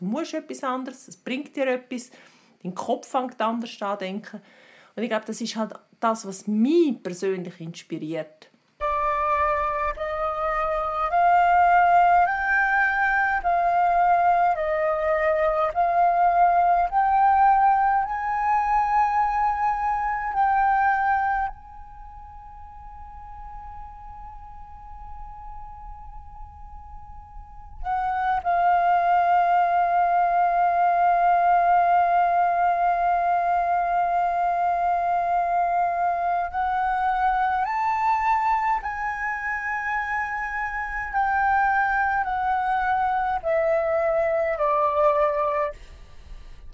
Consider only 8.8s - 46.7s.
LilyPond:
\new Staff \with { instrumentName = "flute" } { \time 4/4 \tempo 4 = 52 d''4 dis''4 f''4 g''4 | f''4 dis''4 f''4 g''4 | gis''2 g''4 gis''4~ | gis''1~ |
gis''8 fis''8 f''2.~ | f''1 | fis''4 a''4 gis''2 | g''4 fis''4 e''4 d''4 | }